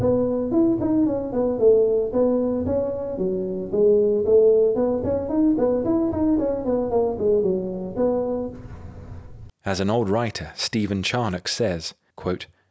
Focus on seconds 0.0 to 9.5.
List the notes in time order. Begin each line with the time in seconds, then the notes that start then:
0.00 B3
0.51 E4
0.80 D#4
1.06 C#4
1.33 B3
1.59 A3
2.12 B3
2.65 C#4
3.18 F#3
3.71 G#3
4.25 A3
4.75 B3
5.03 C#4
5.29 D#4
5.57 B3
5.84 E4
6.11 D#4
6.38 C#4
6.65 B3
6.90 A#3
7.18 G#3
7.42 F#3
7.96 B3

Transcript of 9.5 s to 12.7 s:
As an old writer, Stephen Charnock, says, quote,